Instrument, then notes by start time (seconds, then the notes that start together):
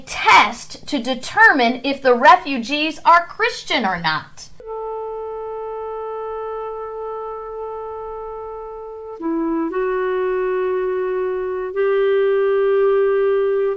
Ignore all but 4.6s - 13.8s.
clarinet
4.60 A4
9.19 E4
9.70 F#4
11.73 G4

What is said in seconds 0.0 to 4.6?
test to determine if the refugees are Christian or not.